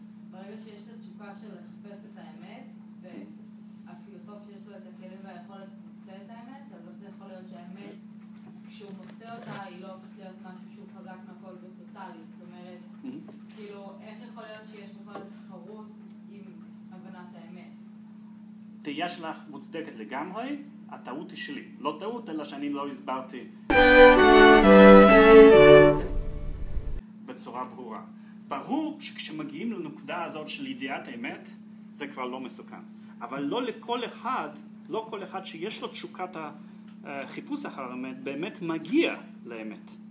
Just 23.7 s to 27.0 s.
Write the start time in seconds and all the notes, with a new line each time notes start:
23.70 B3 D4 B4 G5
24.16 A3 F#4 F#5
24.62 G3 B4 E5
25.06 A3 C#4 A4
25.50 D3 F#4 D5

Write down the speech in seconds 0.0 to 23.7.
ברגע שיש את התשוקה של לחפש את האמת, והפילוסוף שיש לו את הכלים והיכולת מוצא את האמת, אז איך זה יכול להיות שהאמת, כשהוא מוצא אותה, היא לא הופכת להיות משהו שהוא חזק מהכל וטוטאלי. זאת אומרת, כאילו, איך יכול להיות שיש בכלל תחרות עם הבנת האמת? תהייה שלך מוצדקת לגמרי, הטעות היא שלי. לא טעות, אלא שאני לא הסברתי